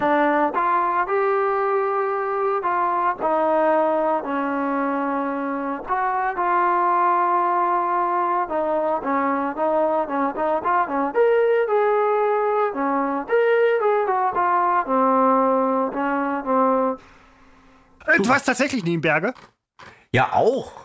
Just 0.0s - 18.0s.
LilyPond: \new Staff \with { instrumentName = "trombone" } { \time 4/4 \tempo 4 = 113 d'4 f'4 g'2~ | g'4 f'4 dis'2 | cis'2. fis'4 | f'1 |
dis'4 cis'4 dis'4 cis'8 dis'8 | f'8 cis'8 ais'4 gis'2 | cis'4 ais'4 gis'8 fis'8 f'4 | c'2 cis'4 c'4 | }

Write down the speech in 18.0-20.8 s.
Äh, du warst tatsächlich Nienberge? Ja, auch.